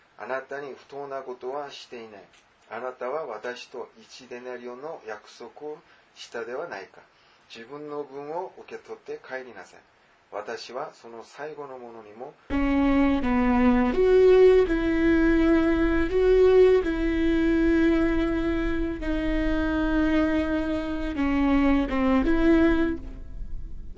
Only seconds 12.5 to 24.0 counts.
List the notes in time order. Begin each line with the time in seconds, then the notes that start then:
12.50 C#4
13.22 B3
13.93 F#4
14.67 E4
16.09 F#4
16.83 E4
19.00 D#4
21.15 C#4
21.89 C4
22.24 E4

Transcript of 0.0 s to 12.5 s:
あなたに不当なことはしていない。あなたは私と一デナリオの約束をしたではないか。自分の分を受け取って帰りなさい。私はその最後のものにも